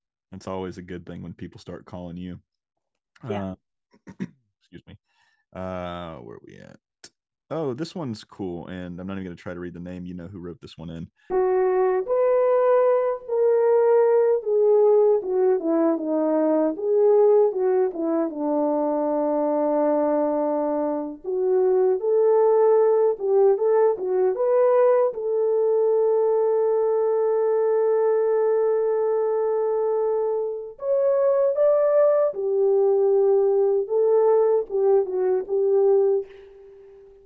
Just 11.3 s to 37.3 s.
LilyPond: \new Staff \with { instrumentName = "horn" } { \time 4/4 \tempo 4 = 77 fis'4 b'4. ais'4. | gis'4 fis'8 e'8 dis'4 gis'4 | fis'8 e'8 d'2.~ | d'8. fis'4 a'4. g'8 a'16~ |
a'16 fis'8 b'4 a'2~ a'16~ | a'1~ | a'4 cis''4 d''4 g'4~ | g'4 a'4 g'8 fis'8 g'4 | }